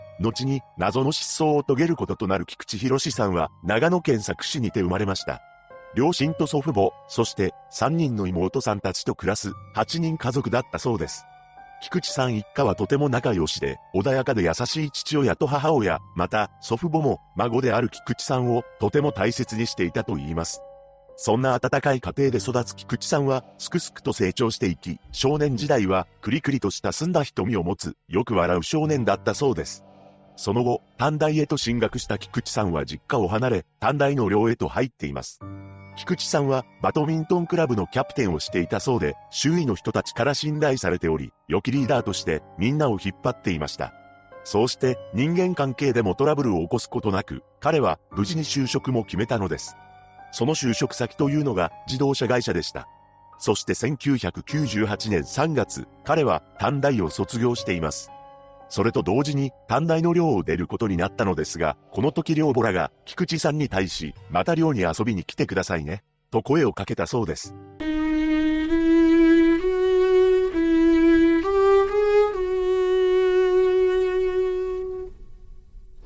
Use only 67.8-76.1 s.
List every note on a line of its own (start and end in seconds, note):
67.80 68.68 D#4
68.68 69.59 E4
69.59 70.50 F#4
70.53 71.42 E4
71.42 71.88 G4
71.89 72.33 G#4
72.33 75.06 F#4